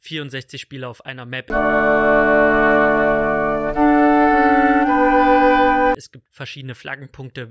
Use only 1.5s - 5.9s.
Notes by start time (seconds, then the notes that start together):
1.50 D3 A3 F#4 D5
3.73 D4 A4 F#5
4.30 C#4
4.84 B3 B4 G5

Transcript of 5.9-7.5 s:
Es gibt verschiedene Flaggenpunkte.